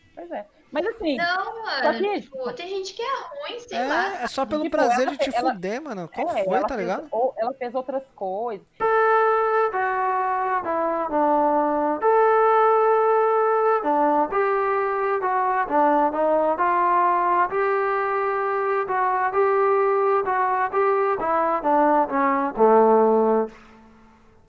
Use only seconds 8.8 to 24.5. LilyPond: \new Staff \with { instrumentName = "trombone" } { \time 4/4 \tempo 4 = 131 a'2 fis'2 | e'4 d'2 a'4~ | a'2. d'4 | g'2 fis'4 d'4 |
dis'4 f'2 g'4~ | g'2 fis'4 g'4~ | g'4 fis'4 g'4 e'4 | d'4 cis'4 a2 | }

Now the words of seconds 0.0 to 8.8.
Pois é. Mas assim. Não, mano. Que, tipo, tem gente que é ruim, sei é, lá. É só pelo tipo, prazer de te ela, fuder, mano. Qual é, foi, tá fez, ligado? Ou ela fez outras coisas.